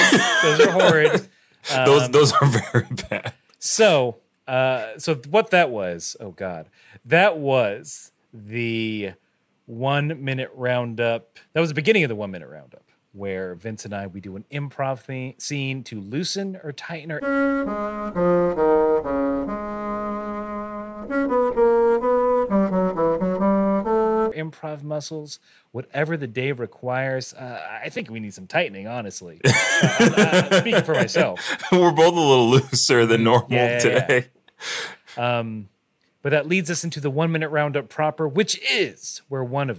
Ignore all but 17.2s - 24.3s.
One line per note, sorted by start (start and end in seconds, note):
17.21 17.65 C#4
17.65 18.11 G#3
18.15 18.55 F3
18.55 19.00 D#3
19.03 19.46 C#3
19.46 21.06 G#3
21.08 21.27 C#4
21.27 21.50 B3
21.55 22.00 A#3
22.00 22.45 B3
22.49 22.70 G3
22.70 22.93 F#3
22.94 23.17 E3
23.19 23.38 F#3
23.38 23.83 G3
23.83 24.29 A3